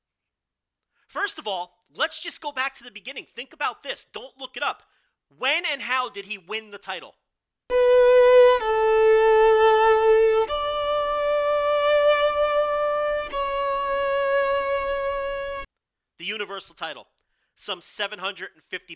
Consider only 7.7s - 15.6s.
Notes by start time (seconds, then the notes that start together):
7.70 B4
8.59 A4
10.48 D5
13.31 C#5